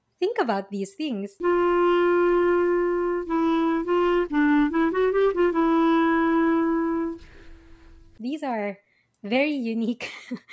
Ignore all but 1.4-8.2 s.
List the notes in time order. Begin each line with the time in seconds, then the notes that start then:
1.40 F4
3.26 E4
3.84 F4
4.30 D4
4.70 E4
4.91 F#4
5.11 G4
5.34 F4
5.52 E4